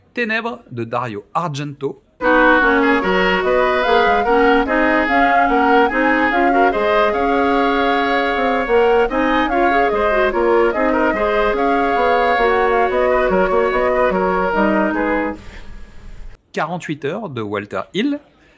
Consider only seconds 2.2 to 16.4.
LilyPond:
<<
  \new Staff \with { instrumentName = "flute" } { \time 4/4 \tempo 4 = 146 b'4 cis''2 dis''4 | f''4 fis''4 dis''4 f''4 | fis''4 gis''4 f''4 dis''4 | f''2.~ f''8. fis''16~ |
fis''8. gis''4 f''4 dis''4 cis''16~ | cis''8. dis''2 f''4~ f''16~ | f''4 fis''8 f''8 dis''4 cis''4 | dis''4 cis''4 dis''4 b'4 | }
  \new Staff \with { instrumentName = "oboe" } { \time 4/4 fis'4. gis'8 ais'4 b'4~ | b'4 ais'4 gis'2 | ais'4 gis'4. ais'8 c''4 | cis''1~ |
cis''8. dis''4 cis''4 c''4 ais'16~ | ais'8. gis'8 ais'8 c''4 cis''4~ cis''16~ | cis''2~ cis''8 b'8 ais'8 cis''8~ | cis''8 b'8 ais'2 gis'4 | }
  \new Staff \with { instrumentName = "clarinet" } { \time 4/4 dis'4 cis'4 fis'2 | gis'4 cis'4 dis'4 cis'4~ | cis'4 dis'4 f'8 fis'8 gis'4~ | gis'2.~ gis'8. ais'16~ |
ais'8. dis'4 f'8 gis'4 fis'8 f'16~ | f'8. dis'4 gis'2~ gis'16~ | gis'8. fis'2.~ fis'16~ | fis'2 dis'2 | }
  \new Staff \with { instrumentName = "bassoon" } { \time 4/4 b4 ais4 fis4 b4 | ais8 gis8 ais4 c'4 cis'4 | ais4 c'4 cis'4 gis4 | cis'2. c'8. ais16~ |
ais8. c'4 cis'4 gis4 ais16~ | ais8. c'4 gis4 cis'4 b16~ | b8. ais4~ ais16 b4 fis8 ais8 | b4 fis4 g4 gis4 | }
>>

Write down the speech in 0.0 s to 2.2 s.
Ténèbres de Dario Argento.